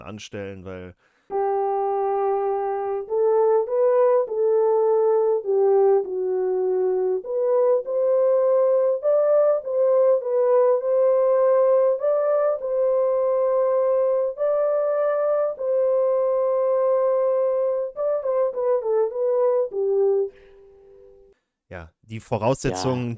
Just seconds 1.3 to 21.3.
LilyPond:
\new Staff \with { instrumentName = "horn" } { \time 4/4 \tempo 4 = 101 g'2. a'4 | b'4 a'2 g'4 | fis'2 b'4 c''4~ | c''4 d''4 c''4 b'4 |
c''2 d''4 c''4~ | c''2 d''2 | c''1 | d''8 c''8 b'8 a'8 b'4 g'4 | }